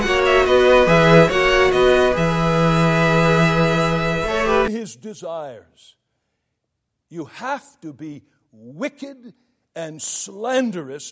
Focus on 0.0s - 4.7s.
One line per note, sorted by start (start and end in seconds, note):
0.00 0.46 A#3
0.00 0.86 F#4
0.00 0.21 F#5
0.06 0.45 C#5
0.25 0.46 E5
0.45 0.86 B3
0.45 1.27 B4
0.45 0.88 D#5
0.86 1.29 E3
0.86 1.29 G#4
0.86 1.30 E5
1.27 1.71 A#3
1.27 2.12 F#4
1.27 1.69 C#5
1.27 1.71 F#5
1.71 2.14 B3
1.71 4.27 B4
1.71 2.13 D#5
2.12 4.23 E3
2.12 4.23 G#4
2.12 4.68 E5
4.23 4.65 A3
4.23 4.45 A4
4.23 4.47 C#5
4.45 4.66 G4
4.45 4.68 B4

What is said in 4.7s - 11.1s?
his desires. You have to be wicked and slanderous